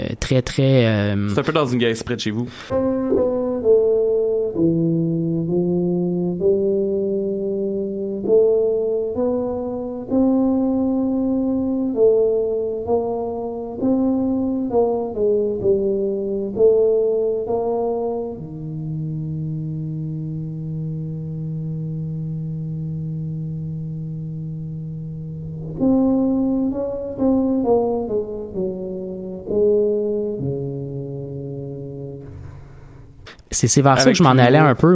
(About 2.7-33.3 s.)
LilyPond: \new Staff \with { instrumentName = "tuba" } { \time 4/4 \tempo 4 = 65 c'8 b8 a4 e4 f4 | g2 a4 b4 | c'2 a4 ais4 | c'4 ais8 gis8 g4 a4 |
ais4 dis2.~ | dis1~ | dis4 c'4 cis'8 c'8 ais8 gis8 | fis4 gis4 cis2 | }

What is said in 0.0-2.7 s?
très, très. euh, C'est un peu dans une galaxie près de chez vous?